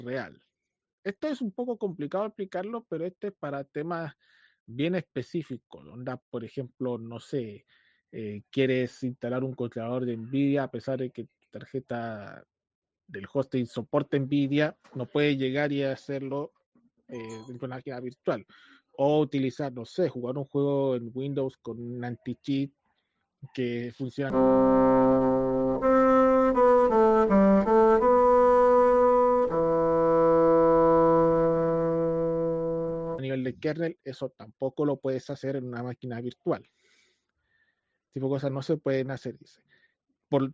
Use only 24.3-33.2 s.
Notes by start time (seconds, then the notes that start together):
24.30 C3
25.81 C4
26.53 B3
26.89 A3
27.29 G3
27.64 A3
27.99 B3
29.49 E3